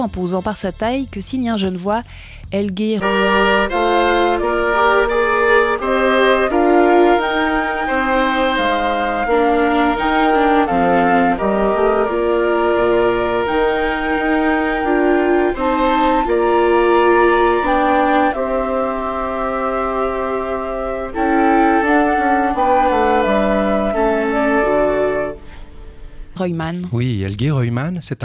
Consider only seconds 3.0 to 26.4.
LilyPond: <<
  \new Staff \with { instrumentName = "flute" } { \time 4/4 \tempo 4 = 86 d''4 f''4 d''4 ais'4 | dis''4 f''4 g''2 | f''2 g''4 f''4 | dis''4 d''2 g''4~ |
g''2 a''4 ais''4~ | ais''4 g''4 e''2~ | e''2 g''4 fis''4 | g''8 fis''8 e''4. d''4. | }
  \new Staff \with { instrumentName = "oboe" } { \time 4/4 ais'4 c''4 ais'4 d''4 | c''4 ais'2 c''4~ | c''4 ais'2 a'4 | ais'1~ |
ais'2 c''4 d''4~ | d''2 c''2~ | c''2 a'2 | b'2 a'2 | }
  \new Staff \with { instrumentName = "viola" } { \time 4/4 g'4 f'4. g'8 gis'4 | g'4 f'4 dis'2~ | dis'4 d'4 dis'8 d'8 c'4 | g'4 f'2 dis'4~ |
dis'4 f'4 dis'4 f'4~ | f'4 d'4 g'2~ | g'2 e'4 d'4~ | d'2 cis'4 fis'4 | }
  \new Staff \with { instrumentName = "bassoon" } { \time 4/4 g4 a4 ais2 | c'4 d'4 dis'4 c'4 | gis4 ais4 dis4 f4 | g8 a8 ais4 ais,4 dis4 |
dis'4 d'4 c'4 ais4~ | ais4 b4 c'2~ | c'2 cis'4 d'8 cis'8 | b8 a8 g4 a4 d4 | }
>>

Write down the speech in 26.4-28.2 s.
Reumann. Oui, Helge Reumann, c'est